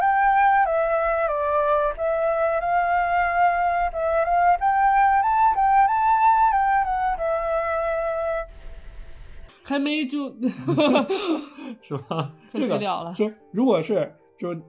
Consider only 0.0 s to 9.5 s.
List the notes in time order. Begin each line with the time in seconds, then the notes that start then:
0.00 G5
0.66 E5
1.27 D5
1.97 E5
2.60 F5
3.93 E5
4.24 F5
4.60 G5
5.22 A5
5.55 G5
5.87 A5
6.52 G5
6.84 F#5
7.17 E5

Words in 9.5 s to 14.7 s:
还没就是吧？可这个惜了了就如果是就